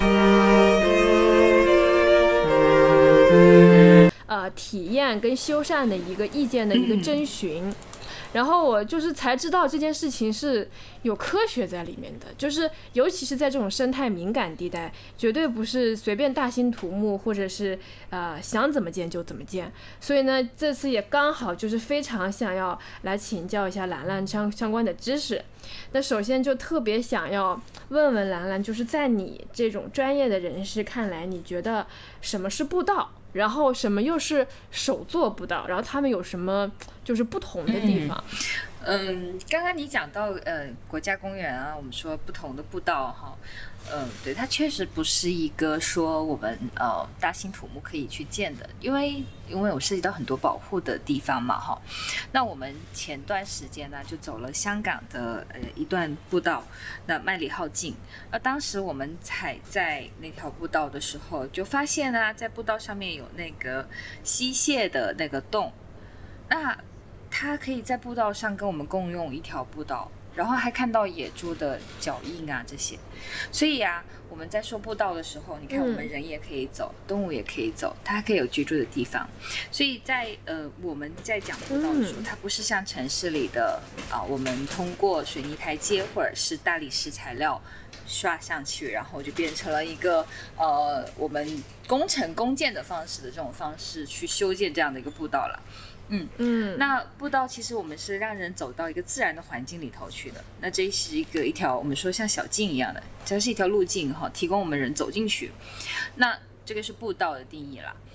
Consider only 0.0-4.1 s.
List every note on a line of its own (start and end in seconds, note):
0.00 0.81 G3
0.00 0.79 G4
0.00 0.80 A#4
0.00 1.63 D#5
0.80 1.64 A3
0.80 2.45 F4
0.80 2.05 C5
1.64 2.43 A#3
1.64 2.47 D5
2.07 3.29 A#4
2.43 3.26 D#3
2.43 3.29 G4
2.43 4.09 C5
3.29 4.09 F3
3.29 3.70 F4
3.29 4.09 A4
3.71 4.09 D#4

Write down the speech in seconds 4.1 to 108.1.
呃体验跟修缮的一个意见的一个征询。然后我就是才知道这件事情是有科学在里面的，就是尤其是在这种生态敏感地带，绝对不是随便大兴土木或者是呃想怎么建就怎么建。所以呢，这次也刚好就是非常想要来请教一下兰兰相相关的知识。那首先就特别想要问问兰兰，就是在你这种专业的人士看来，你觉得什么是步道？然后什么又是手作步道？然后他们有什么就是不同的地方？嗯，嗯刚刚你讲到呃国家公园啊，我们说不同的步道哈，嗯，对，它确实不是一个说我们呃大兴土木可以去建的，因为因为我涉及到很多保护的地方嘛哈。那我们前段时间呢就走了香港的呃一段步道，那麦理浩径。而当时我们踩在那条步道的时候，就发现呢在步道上面有那个吸蟹的那个洞，那。它可以在步道上跟我们共用一条步道，然后还看到野猪的脚印啊这些，所以啊，我们在说步道的时候，你看我们人也可以走，动物也可以走，它还可以有居住的地方。所以在呃我们在讲步道的时候，它不是像城市里的啊，我们通过水泥台阶或者是大理石材料刷上去，然后就变成了一个呃我们工程工建的方式的这种方式去修建这样的一个步道了。嗯嗯，那步道其实我们是让人走到一个自然的环境里头去的。那这是一个一条我们说像小径一样的，这是一条路径哈，提供我们人走进去。那这个是步道的定义啦。